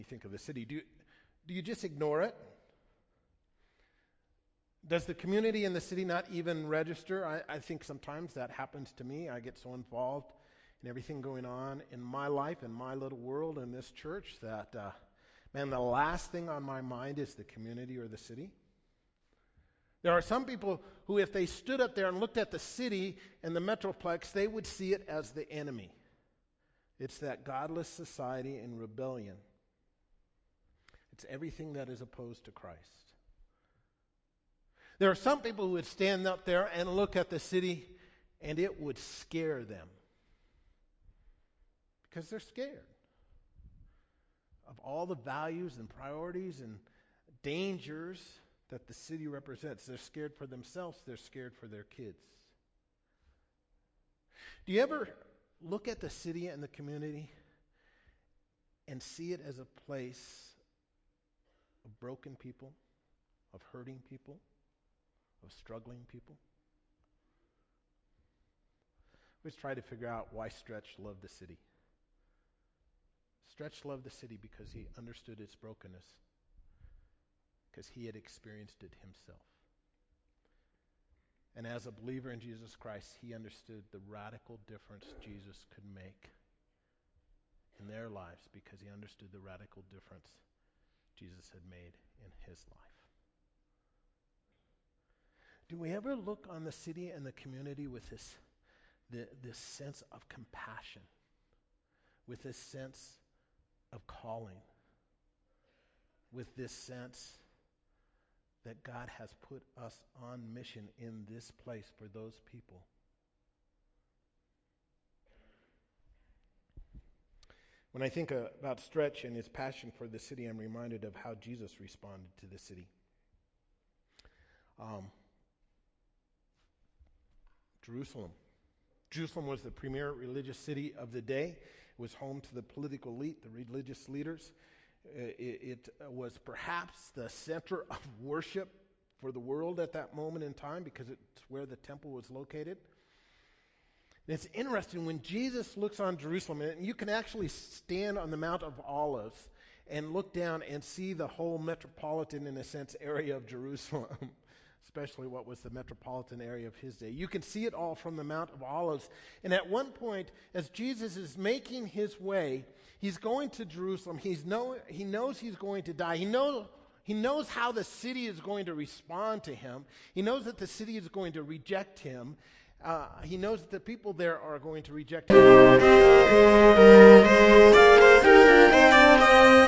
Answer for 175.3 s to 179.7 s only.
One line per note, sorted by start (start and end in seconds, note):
175.30 175.80 C3
175.30 175.78 D#4
175.30 175.79 G4
175.30 175.79 C5
175.78 176.00 C4
175.78 176.27 G4
175.78 176.76 C5
175.78 177.74 D#5
176.00 176.25 A#3
176.28 176.76 G#3
176.28 176.74 G#4
176.74 177.23 G3
176.74 177.23 A#4
176.74 177.24 A#4
177.23 177.71 G#3
177.23 178.22 G#4
177.23 177.73 C5
177.73 178.22 A#3
177.73 177.97 D5
177.73 178.21 F5
178.00 178.24 C5
178.21 178.46 D#4
178.21 178.46 G4
178.21 178.73 A#4
178.21 179.68 G5
178.46 178.71 D4
178.46 178.69 F4
178.69 179.68 C4
178.69 178.94 D#4
178.69 178.91 C5
178.91 179.19 D4
178.91 179.16 D5
179.19 179.68 C4
179.19 179.68 D#5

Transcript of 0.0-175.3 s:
think of the city? Do do you just ignore it? Does the community in the city not even register? I, I think sometimes that happens to me. I get so involved and everything going on in my life, in my little world, in this church, that, uh, man, the last thing on my mind is the community or the city. There are some people who, if they stood up there and looked at the city and the metroplex, they would see it as the enemy. It's that godless society in rebellion. It's everything that is opposed to Christ. There are some people who would stand up there and look at the city and it would scare them because they're scared of all the values and priorities and dangers that the city represents. They're scared for themselves, they're scared for their kids. Do you ever look at the city and the community and see it as a place of broken people, of hurting people, of struggling people? Let's try to figure out why Stretch loved the city. Stretch loved the city because he understood its brokenness, because he had experienced it himself. And as a believer in Jesus Christ, he understood the radical difference Jesus could make in their lives because he understood the radical difference Jesus had made in his life. Do we ever look on the city and the community with this, the, this sense of compassion, with this sense of calling with this sense that God has put us on mission in this place for those people. When I think about Stretch and his passion for the city, I'm reminded of how Jesus responded to the city. Um, Jerusalem. Jerusalem was the premier religious city of the day. It was home to the political elite, the religious leaders. Uh, it, it was perhaps the center of worship for the world at that moment in time because it's where the temple was located. It's interesting when Jesus looks on Jerusalem, and you can actually stand on the Mount of Olives and look down and see the whole metropolitan, in a sense, area of Jerusalem, especially what was the metropolitan area of his day. You can see it all from the Mount of Olives. And at one point, as Jesus is making his way, he's going to Jerusalem. He's know, he knows he's going to die. He knows he knows how the city is going to respond to him. He knows that the city is going to reject him. Uh, he knows that the people there are going to reject